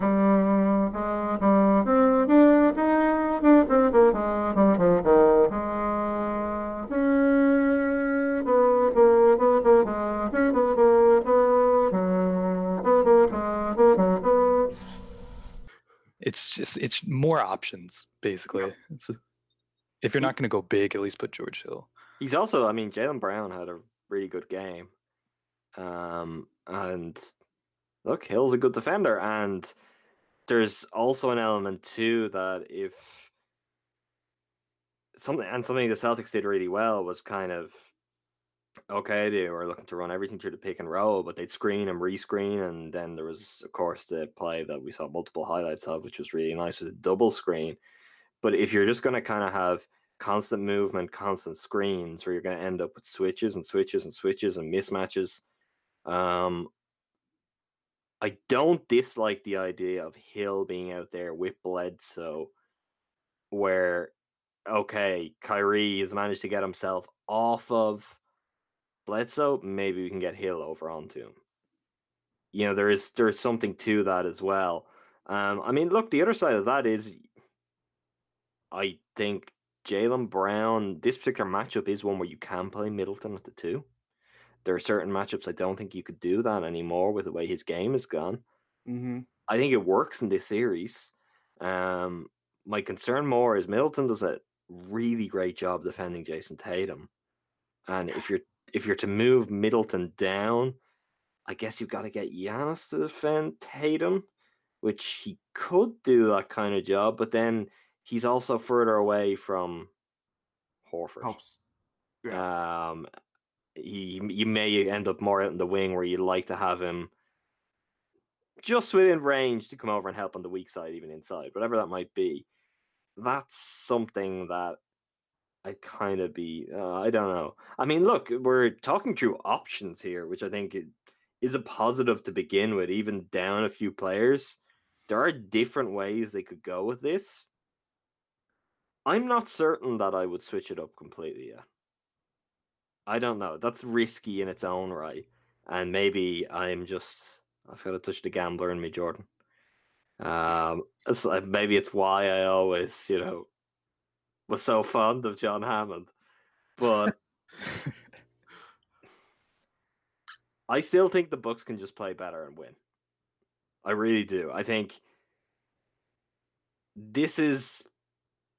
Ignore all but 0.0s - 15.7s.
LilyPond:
\new Staff \with { instrumentName = "bassoon" } { \time 4/4 \tempo 4 = 131 g2 gis4 g4 | c'4 d'4 dis'4. d'8 | c'8 ais8 gis4 g8 f8 dis4 | gis2. cis'4~ |
cis'2~ cis'8 b4 ais8~ | ais8 b8 ais8 gis4 cis'8 b8 ais8~ | ais8 b4. fis2 | b8 ais8 gis4 ais8 fis8 b4 | }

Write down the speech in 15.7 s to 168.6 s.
it's just it's more options basically it's a, if you're not going to go big at least put George Hill He's also, I mean, Jaylen Brown had a really good game. Um, and look, Hill's a good defender. And there's also an element too that if something and something the Celtics did really well was kind of okay, they were looking to run everything through the pick and roll, but they'd screen and rescreen, and then there was of course the play that we saw multiple highlights of, which was really nice with a double screen. But if you're just gonna kind of have constant movement, constant screens, where you're gonna end up with switches and switches and switches and mismatches, um I don't dislike the idea of Hill being out there with Bledsoe, where okay, Kyrie has managed to get himself off of Bledsoe. Maybe we can get Hill over onto him. You know, there is there is something to that as well. Um, I mean, look, the other side of that is, I think Jaylen Brown. This particular matchup is one where you can play Middleton at the two there are certain matchups I don't think you could do that anymore with the way his game has gone. Mm-hmm. I think it works in this series. Um, my concern more is Middleton does a really great job defending Jayson Tatum, and if you're if you're to move Middleton down, I guess you've got to get Giannis to defend Tatum, which he could do that kind of job, but then he's also further away from Horford. Helps. Um, he you may end up more out in the wing where you'd like to have him just within range to come over and help on the weak side, even inside, whatever that might be. That's something that I kind of be. Uh, I don't know. I mean, look, we're talking through options here, which I think is a positive to begin with. Even down a few players, there are different ways they could go with this. I'm not certain that I would switch it up completely yet. I don't know. That's risky in its own right, and maybe I'm just I've got to touch the gambler in me, Jordan. Um, it's, uh, maybe it's why I always, you know, was so fond of John Hammond, but I still think the Bucks can just play better and win. I really do. I think this is